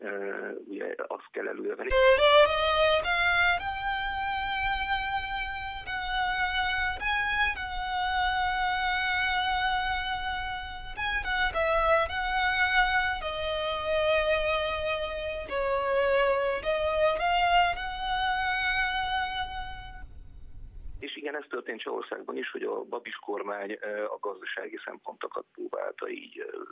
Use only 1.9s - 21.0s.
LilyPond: \new Staff \with { instrumentName = "violin" } { \time 4/4 \tempo 4 = 106 c''8 d''8 dis''4 f''4 g''4~ | g''2. fis''4~ | fis''4 gis''4 fis''2~ | fis''1 |
gis''8 fis''8 e''4 fis''2 | dis''1 | cis''2 dis''4 f''4 | fis''1 | }